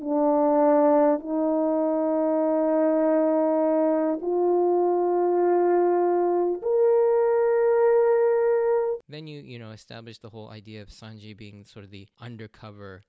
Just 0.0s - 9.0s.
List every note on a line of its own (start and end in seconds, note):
0.00 1.19 D4
1.19 4.19 D#4
4.22 6.62 F4
6.62 9.01 A#4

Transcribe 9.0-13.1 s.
Then you you know establish the whole idea of Sanji being sort of the undercover